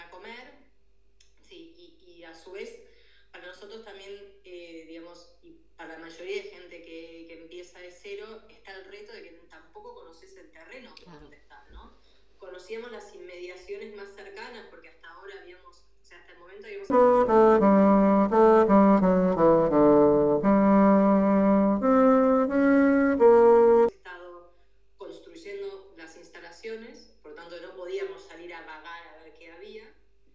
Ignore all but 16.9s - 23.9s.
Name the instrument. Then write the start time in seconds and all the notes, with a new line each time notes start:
bassoon
16.90 B3
17.27 A3
17.59 G3
18.30 A3
18.68 G3
19.01 F#3
19.35 E3
19.69 D3
20.42 G3
21.80 C4
22.48 C#4
23.18 A#3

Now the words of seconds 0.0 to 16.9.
a comer, sí, y, y a su vez, para nosotros también, eh, digamos, y para la mayoría de gente que, que, empieza de cero, está el reto de que tampoco conoces el terreno donde estás, ¿no? Conocíamos las inmediaciones más cercanas, porque hasta ahora habíamos o sea, hasta el momento habíamos